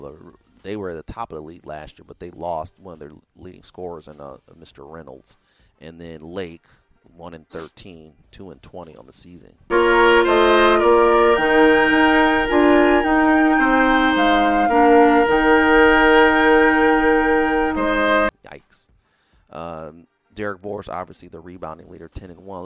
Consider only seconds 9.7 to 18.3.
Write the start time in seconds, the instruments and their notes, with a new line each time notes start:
9.70 bassoon A#3, clarinet F4, oboe A#4, flute C#5
10.24 bassoon A3, oboe C5, flute D#5
10.78 bassoon A#3, oboe A#4, flute D5
11.36 bassoon D#3, clarinet D#4, flute G5
11.90 bassoon D#4
12.48 bassoon D4, clarinet F4, flute G#5
13.03 bassoon D#4, clarinet D#4, flute G5
13.58 bassoon C4, oboe C5
14.15 bassoon G#3, flute F5
14.68 bassoon A#3, clarinet D4, oboe A#4
15.27 bassoon D#3, clarinet D#4, flute G5
17.74 bassoon G#3, oboe C5, flute D#5